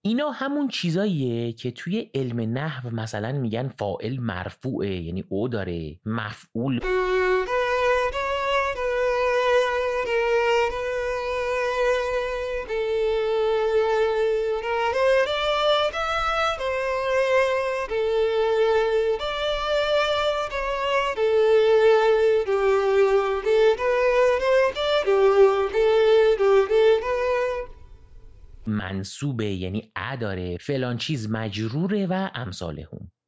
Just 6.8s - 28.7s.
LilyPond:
\new Staff \with { instrumentName = "violin" } { \time 4/4 \tempo 4 = 92 fis'4 b'4 cis''4 b'4~ | b'4 ais'4 b'2~ | b'4 a'2. | ais'8 c''8 d''4 e''4 c''4~ |
c''4 a'2 d''4~ | d''4 cis''4 a'2 | g'4. a'8 b'4 c''8 d''8 | g'4 a'4 g'8 a'8 b'4 | }